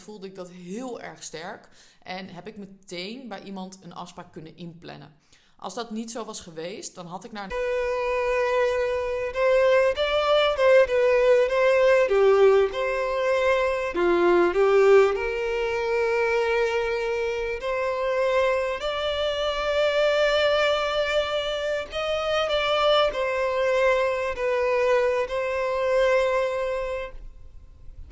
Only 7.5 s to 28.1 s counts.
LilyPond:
\new Staff \with { instrumentName = "violin" } { \time 4/4 \tempo 4 = 98 b'2. c''4 | d''4 c''8 b'4 c''4 g'8~ | g'8 c''2 f'4 g'8~ | g'8 ais'2.~ ais'8~ |
ais'8 c''2 d''4.~ | d''2.~ d''8 dis''8~ | dis''8 d''4 c''2 b'8~ | b'4 c''2. | }